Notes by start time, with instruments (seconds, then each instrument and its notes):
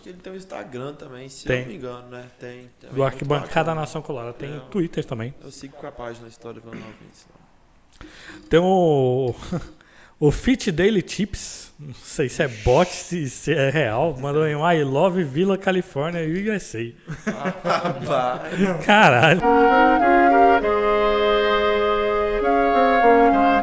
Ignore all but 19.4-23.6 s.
19.40 bassoon A#3, clarinet C#4, oboe A#4, flute F#5
19.68 bassoon C4, clarinet D#4
19.98 bassoon C#4, clarinet F4, oboe G#4, flute F5
20.29 clarinet G4, oboe A#4
20.59 bassoon G#3, clarinet G#4, oboe C5, flute D#5
22.40 bassoon C#4, oboe C#5, flute F5
22.73 bassoon C4
23.01 bassoon A#3, clarinet C#4
23.32 bassoon G#3, oboe C5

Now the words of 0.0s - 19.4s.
que ele tem um Instagram também, se Tem. eu não me engano, né? Tem. do Arquibancada bacana. Nação Colorada. Tem É. Twitter também. Eu sigo com a página História Novense. Tem o, o Fit Daily Tips. Não sei se é bot, se, se é real. Mandou em um I Love Vila Califórnia USA. Caralho.